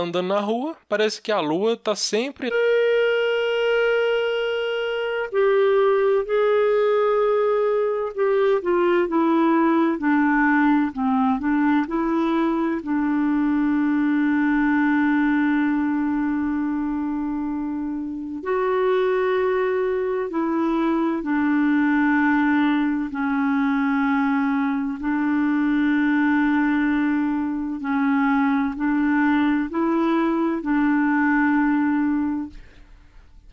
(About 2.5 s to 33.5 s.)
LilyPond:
\new Staff \with { instrumentName = "clarinet" } { \time 4/4 \tempo 4 = 64 ais'2. g'4 | gis'2 g'8 f'8 e'4 | d'4 c'8 d'8 e'4 d'4~ | d'1~ |
d'4 fis'2 e'4 | d'2 cis'2 | d'2. cis'4 | d'4 e'4 d'2 | }